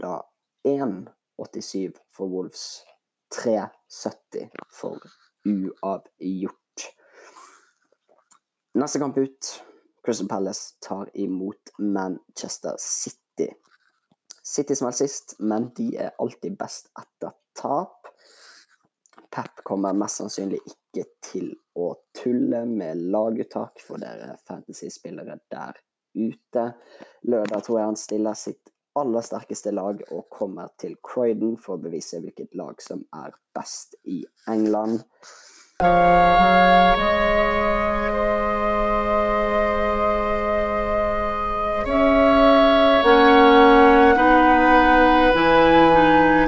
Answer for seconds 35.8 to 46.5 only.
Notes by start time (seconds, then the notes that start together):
35.80 F3 G#4 C#5 F5
36.37 F#3
36.96 G#3 D#5
38.12 C5
41.84 C#4 C#5 E5
43.02 A#3 C#4 F#5
44.15 B3 D#4 B4
45.33 E3 E4 G#5
45.92 D#4